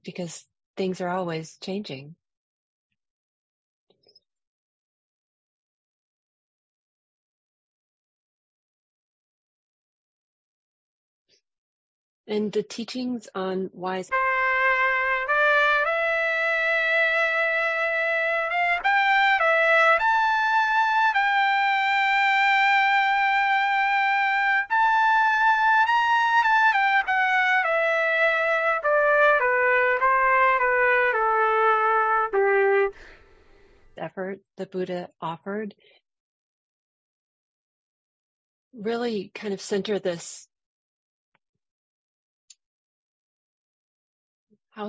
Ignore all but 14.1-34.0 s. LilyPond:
\new Staff \with { instrumentName = "trumpet" } { \time 4/4 \tempo 4 = 102 c''2 d''4 e''4~ | e''2.~ e''8 f''8 | g''4 e''4 a''2 | g''1~ |
g''2 a''2 | ais''4 a''8 g''8 fis''4 e''4~ | e''4 d''4 b'4 c''4 | b'4 a'2 g'4 | }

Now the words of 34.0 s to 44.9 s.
effort the Buddha offered really kind of center this how